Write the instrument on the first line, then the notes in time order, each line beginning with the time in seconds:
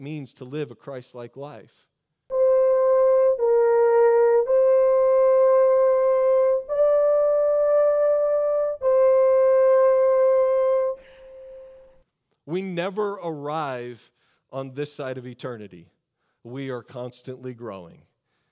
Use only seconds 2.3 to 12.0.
horn
2.30 C5
3.38 A#4
4.46 C5
6.68 D5
8.81 C5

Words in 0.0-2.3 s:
means to live a Christ like life.